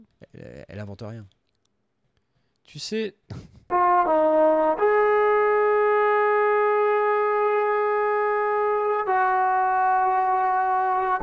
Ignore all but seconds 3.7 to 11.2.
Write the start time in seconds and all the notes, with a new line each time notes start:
3.70 F4
4.06 D#4
4.78 G#4
9.06 F#4